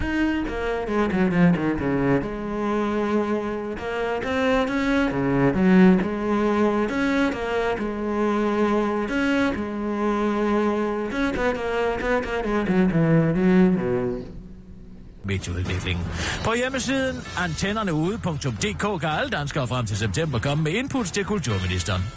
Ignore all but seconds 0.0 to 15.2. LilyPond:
\new Staff \with { instrumentName = "cello" } { \time 4/4 \tempo 4 = 135 dis'4 ais4 gis8 fis8 f8 dis8 | cis4 gis2.~ | gis8 ais4 c'4 cis'4 cis8~ | cis8 fis4 gis2 cis'8~ |
cis'8 ais4 gis2~ gis8~ | gis8 cis'4 gis2~ gis8~ | gis4 cis'8 b8 ais4 b8 ais8 | gis8 fis8 e4 fis4 b,4 | }